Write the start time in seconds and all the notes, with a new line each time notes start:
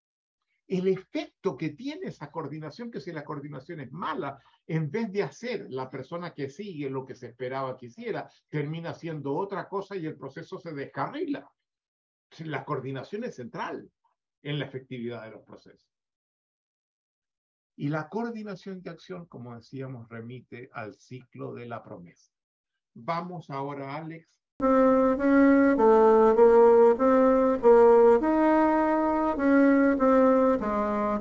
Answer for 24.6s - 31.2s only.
24.60 C4
25.17 C#4
25.77 A3
26.35 A#3
26.98 C4
27.62 A#3
28.20 D#4
29.36 C#4
29.98 C4
30.59 G#3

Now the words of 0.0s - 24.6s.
el efecto que tiene esa coordinación, que si la coordinación es mala, en vez de hacer la persona que sigue lo que se esperaba que hiciera, termina haciendo otra cosa y el proceso se descarrila. La coordinación es central en la efectividad de los procesos. Y la coordinación de acción, como decíamos, remite al ciclo de la promesa. Vamos ahora, Alex,